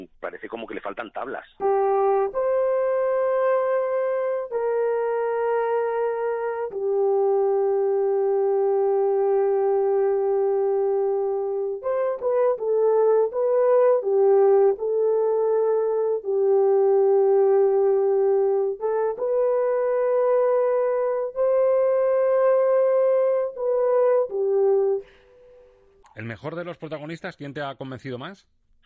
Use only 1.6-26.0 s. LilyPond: \new Staff \with { instrumentName = "horn" } { \time 4/4 \tempo 4 = 82 g'4 c''2. | ais'2. g'4~ | g'1~ | g'2 c''8 b'8 a'4 |
b'4 g'4 a'2 | g'2.~ g'8 a'8 | b'2. c''4~ | c''2 b'4 g'4 | }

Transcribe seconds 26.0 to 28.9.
¿El mejor de los protagonistas, quién te ha convencido más?